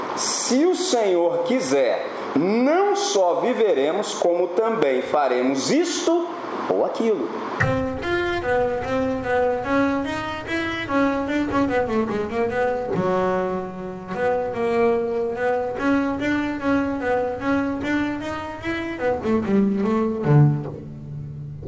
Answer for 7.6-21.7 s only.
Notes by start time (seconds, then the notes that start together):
7.60 C4
8.02 F4
8.42 B3
8.84 C4
9.23 B3
9.64 C#4
10.05 D#4
10.47 E4
10.88 C#4
11.28 D4
11.51 C#4
11.68 B3
11.87 A3
12.09 G#3
12.29 A#3
12.50 B3
12.94 F#3
14.15 B3
14.54 A#3
15.35 B3
15.78 C#4
16.19 D4
16.60 C#4
17.00 B3
17.40 C#4
17.83 D4
18.20 D#4
18.61 E4
18.98 B3
19.23 A3
19.45 G3
19.83 A3
20.24 D3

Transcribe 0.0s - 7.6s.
Se o Senhor quiser, não só viveremos, como também faremos isto ou aquilo.